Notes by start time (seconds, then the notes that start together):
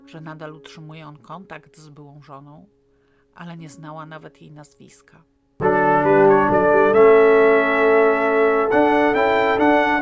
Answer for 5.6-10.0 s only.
5.60 F#3 D4 A4
6.03 G3 G4 B4
6.28 C#5
6.48 F#3 A4 D5
6.71 G3
6.92 A3 C#4 E5
8.70 D4 F#5
9.13 C#4 E4 G5
9.57 D4 F#5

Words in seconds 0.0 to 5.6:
że nadal utrzymuje on kontakt z byłą żoną, ale nie znała nawet jej nazwiska.